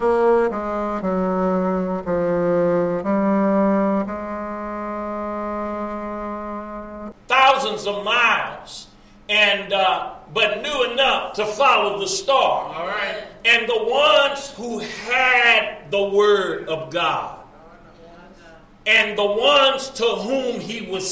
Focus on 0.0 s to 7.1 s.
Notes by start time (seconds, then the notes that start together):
0.00 A#3
0.50 G#3
1.01 F#3
2.05 F3
3.03 G3
4.06 G#3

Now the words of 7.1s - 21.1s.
thousands of miles, and uh, but knew enough to follow the star. All right. And the ones who had the word of God, and the ones to whom he was